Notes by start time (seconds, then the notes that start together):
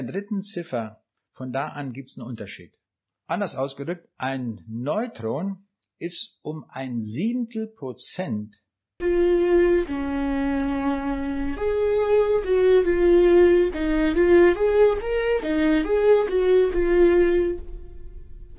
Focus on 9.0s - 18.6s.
9.00 F4
9.86 C#4
11.57 G#4
12.44 F#4
12.84 F4
13.73 D#4
14.15 F4
14.55 G#4
15.00 A#4
15.42 D#4
15.84 G#4
16.28 F#4
16.72 F4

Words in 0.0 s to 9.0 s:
dritten Ziffer von da an gibt's einen Unterschied. Anders ausgedrückt, ein Neutron ist um ein Siebtel Prozent